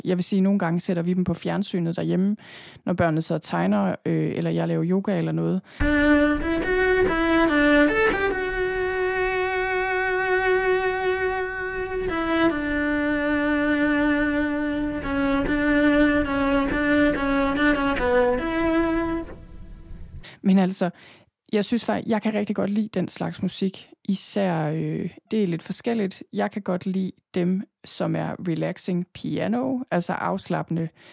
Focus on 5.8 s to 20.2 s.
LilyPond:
\new Staff \with { instrumentName = "cello" } { \time 4/4 \tempo 4 = 143 d'4. e'8 fis'4 e'4 | d'4 a'8 g'8 fis'2~ | fis'1~ | fis'2. e'4 |
d'1~ | d'2 cis'4 d'4~ | d'4 cis'4 d'4 cis'4 | d'8 cis'8 b4 e'2 | }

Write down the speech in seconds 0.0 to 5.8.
Jeg vil sige, at nogle gange sætter vi dem på fjernsynet derhjemme, når børnene så tegner, øh, eller jeg laver yoga eller noget.